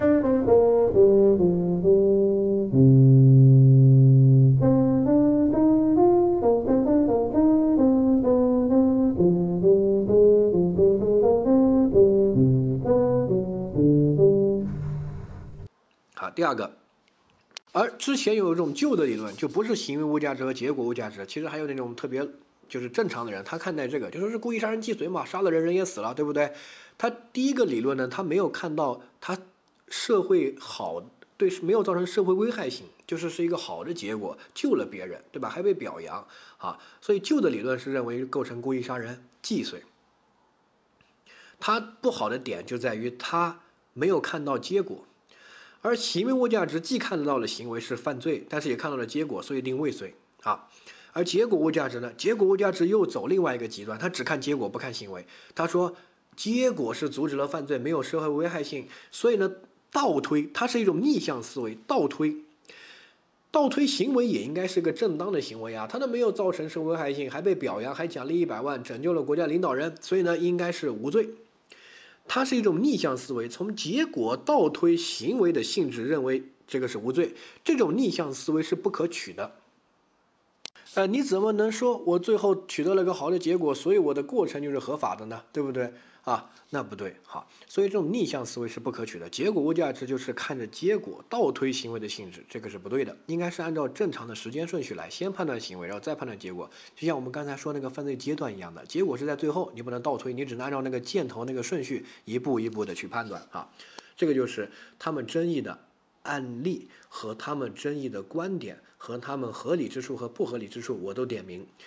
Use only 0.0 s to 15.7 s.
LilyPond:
\new Staff \with { instrumentName = "tuba" } { \time 4/4 \tempo 4 = 131 d'8 c'8 ais4 g4 f4 | g2 c2~ | c2 c'4 d'4 | dis'4 f'4 ais8 c'8 d'8 ais8 |
dis'4 c'4 b4 c'4 | f4 g4 gis4 f8 g8 | gis8 ais8 c'4 g4 c4 | b4 fis4 d4 g4 | }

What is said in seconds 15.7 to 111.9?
好，第二个，而之前有一种旧的理论，就不是行为物价值和结果物价值，其实还有那种特别。就是正常的人，他看待这个就说是故意杀人既遂嘛，杀了人人也死了，对不对？他第一个理论呢，他没有看到他社会好对没有造成社会危害性，就是是一个好的结果，救了别人，对吧？还被表扬啊，所以旧的理论是认为构成故意杀人既遂。他不好的点就在于他没有看到结果，而行为物价值既看得到了行为是犯罪，但是也看到了结果，所以定未遂啊。而结果物价值呢？结果物价值又走另外一个极端，他只看结果不看行为。他说，结果是阻止了犯罪，没有社会危害性，所以呢，倒推它是一种逆向思维，倒推，倒推行为也应该是个正当的行为啊，他都没有造成什么危害性，还被表扬，还奖励一百万，拯救了国家领导人，所以呢，应该是无罪。它是一种逆向思维，从结果倒推行为的性质，认为这个是无罪。这种逆向思维是不可取的。呃，你怎么能说我最后取得了个好的结果，所以我的过程就是合法的呢？对不对啊？那不对，好，所以这种逆向思维是不可取的。结果物价值就是看着结果倒推行为的性质，这个是不对的。应该是按照正常的时间顺序来，先判断行为，然后再判断结果。就像我们刚才说那个犯罪阶段一样的，结果是在最后，你不能倒推，你只能按照那个箭头那个顺序一步一步的去判断啊。这个就是他们争议的。案例和他们争议的观点和他们合理之处和不合理之处，我都点名。